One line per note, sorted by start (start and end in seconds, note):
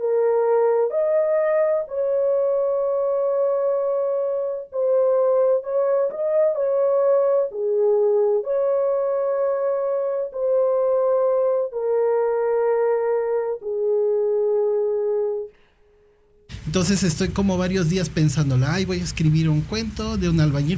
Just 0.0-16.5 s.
0.00 0.90 A#4
0.90 1.84 D#5
1.87 4.68 C#5
4.72 5.62 C5
5.62 6.09 C#5
6.10 6.55 D#5
6.55 7.48 C#5
7.51 8.43 G#4
8.43 10.31 C#5
10.32 11.72 C5
11.72 13.59 A#4
13.62 15.49 G#4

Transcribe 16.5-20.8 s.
Entonces estoy como varios días pensándola, ay, voy a escribir un cuento de un albañil,